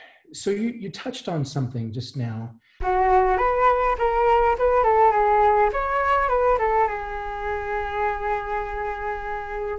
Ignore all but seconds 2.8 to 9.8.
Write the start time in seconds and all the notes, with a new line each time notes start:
2.82 F#4
3.37 B4
3.98 A#4
4.58 B4
4.83 A4
5.11 G#4
5.73 C#5
6.28 B4
6.58 A4
6.87 G#4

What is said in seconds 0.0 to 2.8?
so you you touched on something just now